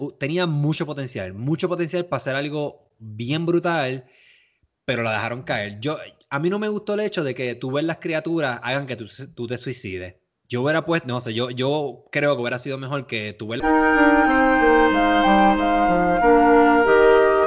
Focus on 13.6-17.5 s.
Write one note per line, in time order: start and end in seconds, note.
13.60 13.93 D#4
13.60 16.20 D#4
13.60 14.27 A#4
13.60 14.89 G5
13.94 14.26 D4
14.26 14.58 C4
14.26 16.21 C5
14.60 14.90 A#3
14.90 15.23 G#3
14.90 15.23 F5
15.23 15.56 G3
15.23 15.55 G5
15.56 15.88 G#3
15.56 16.86 F5
15.88 16.20 F3
16.20 16.85 A#3
16.20 16.84 D4
16.20 17.46 A#4
16.84 17.46 D#3
16.84 17.46 G4
16.84 17.46 D#5